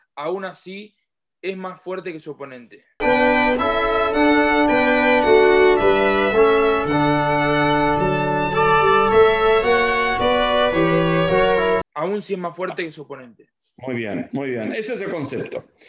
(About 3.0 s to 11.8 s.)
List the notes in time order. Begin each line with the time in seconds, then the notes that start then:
3.00 B3 D4 B4 G5
3.58 C#4 E4 A4 E5
4.13 D4 F#5
4.67 B3 B4 G5
5.21 A3 F#4 F#5
5.76 G3 B4 E5
6.31 A3 C#4 A4
6.85 D3 F#5
6.91 D4
7.99 F#3 A5
8.52 A4 D5
8.80 G3
9.08 A3 C#5 E5
9.62 A#3 F#4 F#5
10.19 B3 B4 D5
10.72 E3 G4 C#5
11.29 F#3 F#4 A#4
11.57 E4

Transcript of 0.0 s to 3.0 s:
aún así es más fuerte que su oponente.